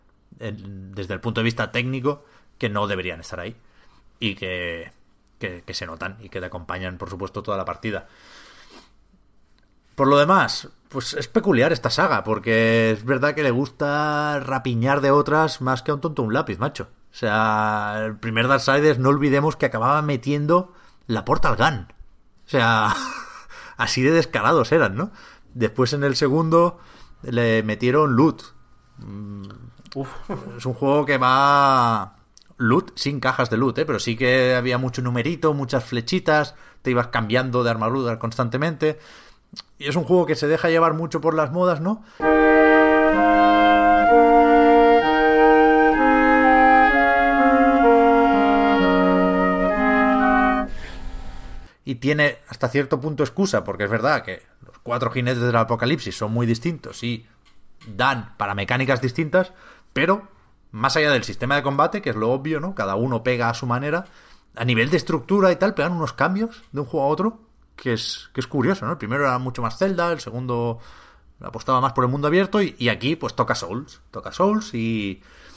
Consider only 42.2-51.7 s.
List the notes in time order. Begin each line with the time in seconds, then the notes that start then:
42.20 D#3 D#4 G4 D#5
43.12 G#3 C5 F5
44.07 A#3 D4 A#4
45.01 D#3 D#4 G5
45.92 C4 G#4 G#5
46.43 G5
46.87 C#4 F5
47.37 C4
47.81 A#3 A#4
48.32 G#3
48.78 F#3 D#5
49.68 G#3 C4 G#4
50.19 F#4